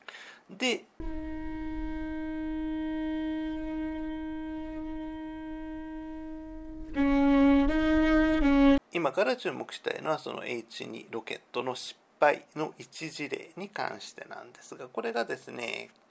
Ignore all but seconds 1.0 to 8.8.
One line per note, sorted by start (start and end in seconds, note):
1.00 6.93 D#4
6.95 7.68 C#4
7.68 8.41 D#4
8.41 8.78 C#4